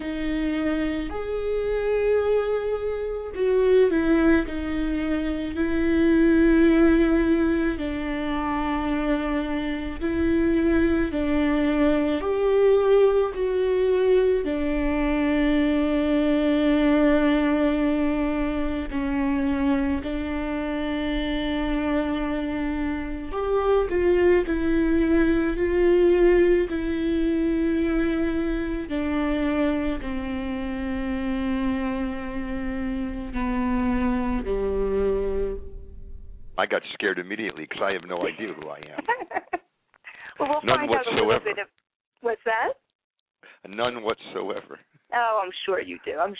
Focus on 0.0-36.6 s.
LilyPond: \new Staff \with { instrumentName = "viola" } { \time 4/4 \tempo 4 = 54 dis'4 gis'2 fis'8 e'8 | dis'4 e'2 d'4~ | d'4 e'4 d'4 g'4 | fis'4 d'2.~ |
d'4 cis'4 d'2~ | d'4 g'8 f'8 e'4 f'4 | e'2 d'4 c'4~ | c'2 b4 g4 | }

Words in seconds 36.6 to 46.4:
I got scared immediately because I have no idea who I am. well, we'll None find out a little whatsoever. bit of what's that? None whatsoever. Oh, I'm sure you do. I'm